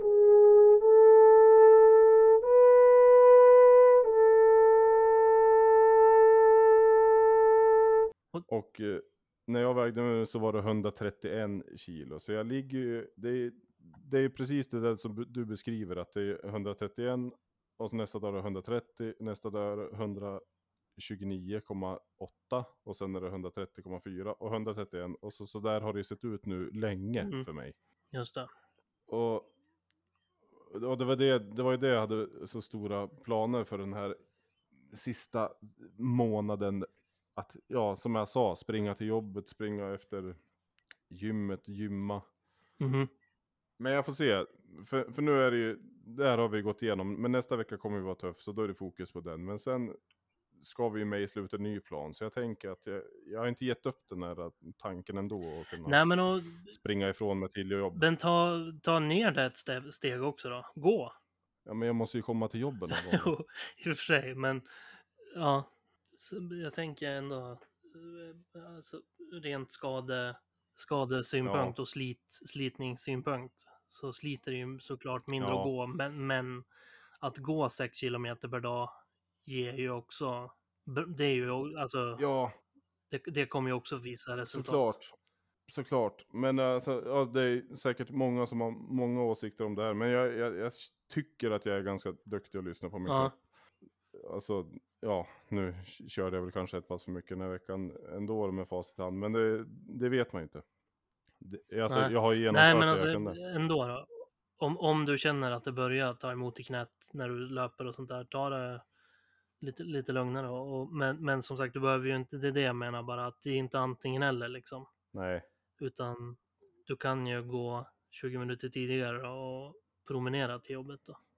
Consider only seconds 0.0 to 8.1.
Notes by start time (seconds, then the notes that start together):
0.00 G#4
0.80 A4
2.42 B4
4.04 A4